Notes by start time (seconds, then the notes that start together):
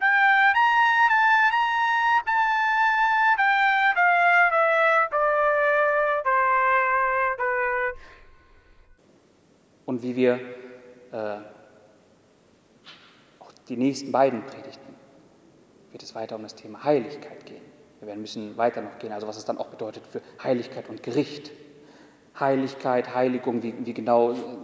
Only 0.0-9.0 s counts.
0.00 G5
0.54 A#5
1.09 A5
1.51 A#5
2.26 A5
3.37 G5
3.95 F5
4.51 E5
5.11 D5
6.24 C5
7.38 B4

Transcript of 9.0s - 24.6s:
und wie wir äh, die nächsten beiden Predigten wird es weiter um das Thema Heiligkeit gehen. Wir werden ein bisschen weiter noch gehen, also was es dann auch bedeutet für Heiligkeit und Gericht. Heiligkeit, Heiligung, wie, wie genau